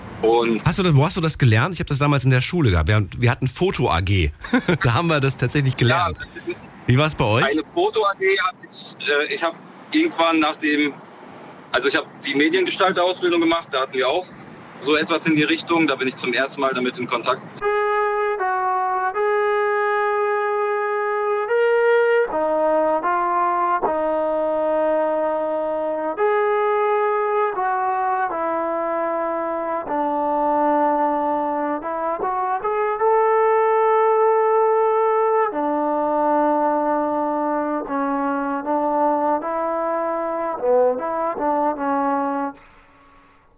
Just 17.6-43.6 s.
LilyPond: \new Staff \with { instrumentName = "trombone" } { \time 4/4 \tempo 4 = 77 gis'4 fis'4 gis'2~ | gis'4 ais'4 dis'4 f'4 | dis'2. gis'4~ | gis'8. fis'4 e'2 d'16~ |
d'2~ d'16 e'8 fis'8 gis'8 a'16~ | a'2. d'4~ | d'2 cis'4 d'4 | e'4. b8 e'8 d'8 cis'4 | }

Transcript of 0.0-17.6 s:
Und Hast du das, wo hast du das gelernt? Ich habe das damals in der Schule gehabt. Wir, wir hatten Foto AG. da haben wir das tatsächlich ja, gelernt. Wie war es bei euch? eine Foto-AG habe ich, äh, ich habe irgendwann nach dem, also ich habe die Mediengestalter-Ausbildung gemacht, da hatten wir auch so etwas in die Richtung, da bin ich zum ersten Mal damit in Kontakt